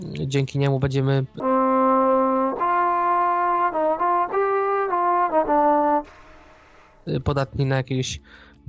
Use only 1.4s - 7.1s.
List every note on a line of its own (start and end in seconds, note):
1.40 2.55 C4
2.59 3.72 F4
3.72 3.99 D#4
3.99 4.27 F4
4.32 4.89 G4
4.89 5.30 F4
5.30 5.45 D#4
5.46 6.04 D4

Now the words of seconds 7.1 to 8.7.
podatni na jakieś y,